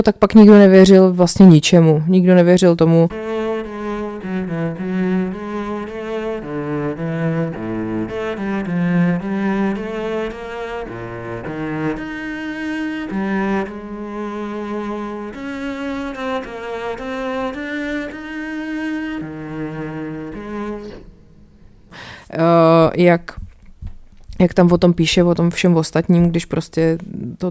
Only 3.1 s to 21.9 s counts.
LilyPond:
\new Staff \with { instrumentName = "cello" } { \time 4/4 \tempo 4 = 108 a4 gis4 fis8 e8 fis4 | gis4 a4 d4 e4 | a,4 a8 g8 f4 g4 | a4 ais4 ais,4 dis4 |
dis'2 g4 gis4~ | gis2 cis'4. c'8 | ais4 c'4 d'4 dis'4~ | dis'4 dis2 gis4 | }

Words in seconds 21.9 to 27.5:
uh, jak jak tam o tom píše, o tom všem ostatním, když prostě to